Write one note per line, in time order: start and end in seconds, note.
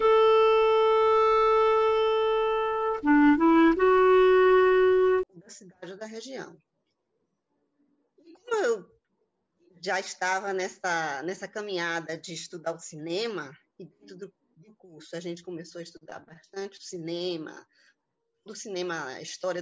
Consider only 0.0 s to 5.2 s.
0.00 2.99 A4
3.02 3.36 D4
3.36 3.74 E4
3.76 5.23 F#4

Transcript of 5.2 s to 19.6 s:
da cidade ou da região. E como eu já estava nessa, nessa caminhada de estudar o cinema, e dentro do, do curso a gente começou a estudar bastante o cinema, do cinema, a história